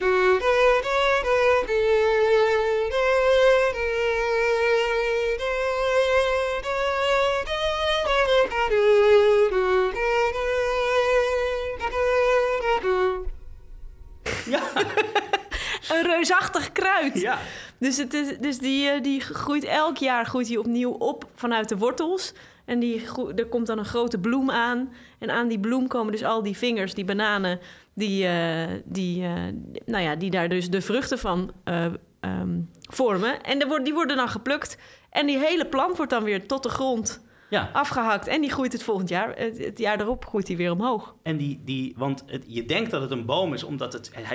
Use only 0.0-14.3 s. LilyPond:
\new Staff \with { instrumentName = "violin" } { \time 4/4 \tempo 4 = 145 fis'4 b'4 cis''4 b'4 | a'2. c''4~ | c''4 ais'2.~ | ais'4 c''2. |
cis''2 dis''4. cis''8 | c''8 ais'8 gis'2 fis'4 | ais'4 b'2.~ | b'8 ais'16 b'4.~ b'16 ais'8 fis'4 | }